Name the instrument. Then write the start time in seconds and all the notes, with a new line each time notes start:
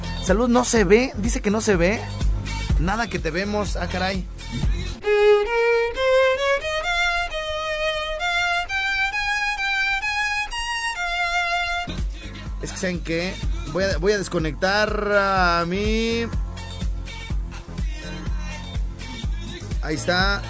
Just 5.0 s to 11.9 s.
violin
5.04 G#4
5.45 A#4
5.95 C5
6.37 C#5
6.61 D#5
6.83 F5
7.30 D#5
8.19 F5
8.68 G5
9.12 G#5
9.57 G5
10.01 G#5
10.51 A#5
10.95 F5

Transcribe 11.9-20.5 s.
Es que saben que voy a, voy a desconectar a mi. Ahí está.